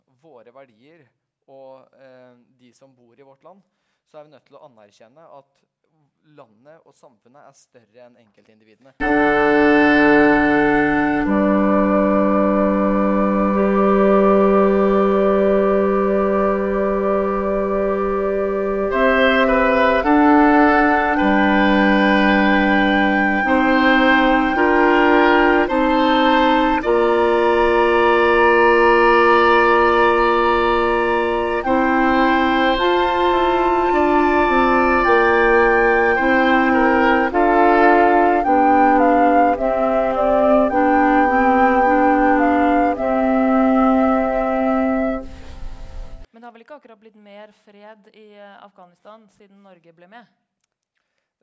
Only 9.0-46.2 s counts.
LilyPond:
<<
  \new Staff \with { instrumentName = "flute" } { \time 4/4 \tempo 4 = 53 fis''2 d''2~ | d''1~ | d''8. e''4 fis''4 g''4~ g''16~ | g''2~ g''8. a''4 ais''16~ |
ais''1 | g''4 a''2 g''4~ | g''4 f''4 g''8 f''8 e''8 d''8 | g''4. f''8 e''2 | }
  \new Staff \with { instrumentName = "oboe" } { \time 4/4 a'2 b'2~ | b'1~ | b'8. c''8 b'8 a'4 b'4~ b'16~ | b'8. c''4 ais'4 c''4 d''16~ |
d''1 | c''2 d''2 | c''8 ais'8 a'4 g'2~ | g'1 | }
  \new Staff \with { instrumentName = "clarinet" } { \time 4/4 d'1 | g'1~ | g'4.~ g'16 d'2~ d'16~ | d'8. dis'4 f'4 dis'4 f'16~ |
f'1 | e'4 f'2. | e'4 f'4 d'4 c'4 | d'8 c'8 d'4 c'2 | }
  \new Staff \with { instrumentName = "bassoon" } { \time 4/4 d2 g2~ | g1~ | g8. c'4 d'4 g4~ g16~ | g8. c'4 d'4 c'4 ais16~ |
ais1 | c'4 f'8 e'8 d'8 c'8 ais4 | c'4 d'4 b4 c'4 | b2 c'2 | }
>>